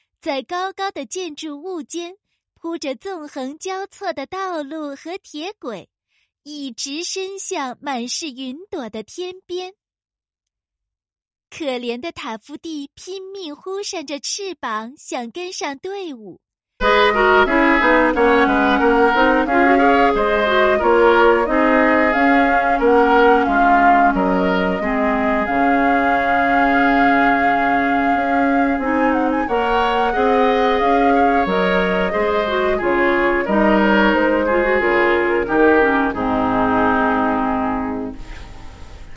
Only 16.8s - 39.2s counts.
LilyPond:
<<
  \new Staff \with { instrumentName = "flute" } { \time 4/4 \tempo 4 = 90 dis''4 e''4 fis''2 | f''4 dis''4 cis''4 dis''4 | f''4 fis''4 f''4 dis''4~ | dis''4 f''2.~ |
f''2 gis''8 fis''16 gis''16 fis''4~ | fis''4 f''4 dis''2 | cis''4 dis''8 cis''8 c''4 ais'4~ | ais'4 gis'2. | }
  \new Staff \with { instrumentName = "oboe" } { \time 4/4 b'8 ais'8 gis'4 cis''8 b'8 ais'4 | gis'8 cis''8 c''4 ais'4 gis'4~ | gis'4 ais'4 f'4 ais'4 | gis'1~ |
gis'2. cis''4 | dis''4. cis''4. c''4 | gis'4 ais'4. gis'4. | g'4 dis'2. | }
  \new Staff \with { instrumentName = "clarinet" } { \time 4/4 gis'8 fis'8 e'8 dis'8 cis'4. dis'8 | f'16 fis'16 gis'4 fis'8 f'4 dis'4 | cis'1 | c'4 cis'2.~ |
cis'2 dis'4 ais'4 | gis'2 ais'4 gis'8 fis'8 | f'4 dis'4. f'16 fis'16 f'4 | dis'8 cis'8 c'2. | }
  \new Staff \with { instrumentName = "bassoon" } { \time 4/4 gis4 cis'8 b8 ais8 gis8 ais8 c'8 | cis'4 gis4 ais4 c'4 | cis'4 ais4 gis4 fis4 | gis4 cis2.~ |
cis4 cis'4 c'4 ais4 | c'4 cis'4 fis4 gis4 | cis4 g4 gis4 cis4 | dis4 gis,2. | }
>>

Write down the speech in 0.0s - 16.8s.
在高高的建筑物间，铺着纵横交错的道路和铁轨，一直伸向满是云朵的天边。可怜的塔夫蒂拼命呼扇着翅膀，想跟上队伍，